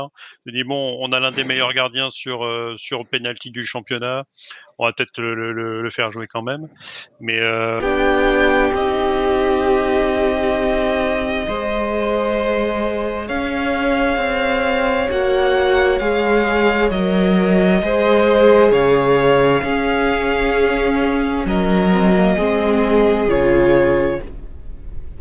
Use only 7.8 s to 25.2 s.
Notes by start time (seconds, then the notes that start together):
7.80 B3 D4 G4 G5
8.72 C4 D#4 D#5
11.47 G#3 G#4 C5
13.27 C#4 C#5 F5
14.17 C4
15.09 A#3 F#4 F#5
15.99 G#3 G#4 F5
16.90 F#3 A#4 D#5
17.81 G#3 G#4 C5
18.71 C#3 C#5 F5
19.62 C#4 G#4
21.44 F#3 A#4 D#5
21.91 C4
22.16 A#3
22.35 G#3 C4 G#4
23.27 C#3 F4 C#5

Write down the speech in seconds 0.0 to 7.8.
Hein. Tu dis bon, on a l'un des meilleurs gardiens sur euh, sur penalty du championnat. On va peut-être le, le, le, faire jouer quand même. Mais